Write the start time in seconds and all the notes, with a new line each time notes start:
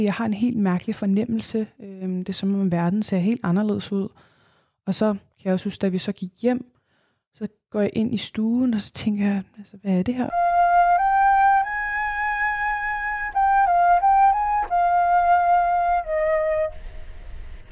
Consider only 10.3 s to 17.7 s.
10.30 F5
10.98 G5
11.63 G#5
13.33 G5
13.66 F5
14.01 G5
14.32 G#5
14.69 F5
16.04 D#5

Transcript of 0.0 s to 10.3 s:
Jeg har en helt mærkelig fornemmelse. Øhm, det er som om verden ser helt anderledes ud. Og så kan jeg også huske, da vi så gik hjem, så går jeg ind i stuen, og så tænker jeg, altså, hvad er det her?